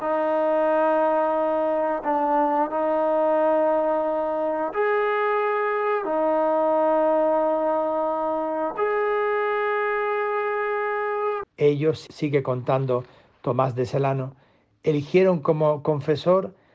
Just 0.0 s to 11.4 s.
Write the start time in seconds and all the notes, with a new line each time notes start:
0.00 D#4
2.03 D4
2.70 D#4
4.73 G#4
6.05 D#4
8.77 G#4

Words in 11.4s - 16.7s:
Ellos, sigue contando Tomás de Celano, eligieron como confesor